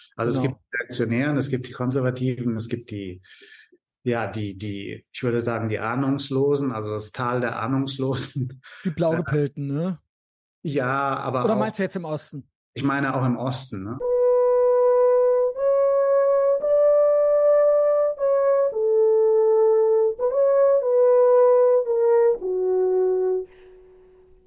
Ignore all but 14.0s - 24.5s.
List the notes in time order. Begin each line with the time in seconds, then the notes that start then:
14.00 B4
15.55 C#5
16.61 D5
18.17 C#5
18.72 A4
20.18 B4
20.31 C#5
20.81 B4
21.85 A#4
22.41 F#4